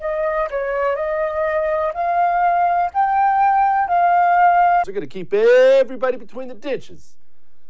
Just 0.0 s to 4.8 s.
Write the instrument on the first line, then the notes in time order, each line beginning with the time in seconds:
flute
0.00 D#5
0.50 C#5
0.95 D#5
1.94 F5
2.93 G5
3.88 F5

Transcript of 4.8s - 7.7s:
They're going to keep everybody between the ditches.